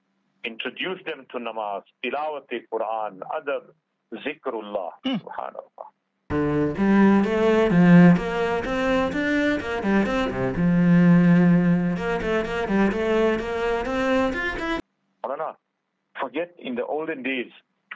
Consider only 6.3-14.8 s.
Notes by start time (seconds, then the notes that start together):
6.30 D3
6.77 G3
7.24 A3
7.70 F3
8.16 A#3
8.65 C4
9.12 D4
9.60 A#3
9.82 G3
10.06 C4
10.30 C3
10.56 F3
11.96 A#3
12.22 A3
12.45 A#3
12.68 G3
12.91 A3
13.39 A#3
13.85 C4
14.33 F4
14.59 E4